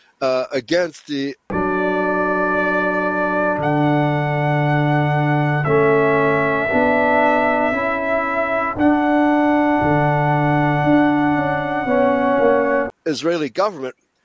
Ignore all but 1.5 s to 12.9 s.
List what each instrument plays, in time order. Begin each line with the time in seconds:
1.50 tuba F#3, trombone D4, horn A4, trumpet D5
3.57 tuba D3, trumpet F#5
5.64 tuba A3, trombone C#4, trumpet E5
6.70 tuba B3, trombone D4
7.72 tuba C#4, trombone E4
8.75 tuba D4, trombone D4, trumpet F#5
9.81 tuba D3
10.83 tuba D4
11.35 tuba C#4
11.85 tuba B3, trombone C#4, horn C#5
12.39 tuba A#3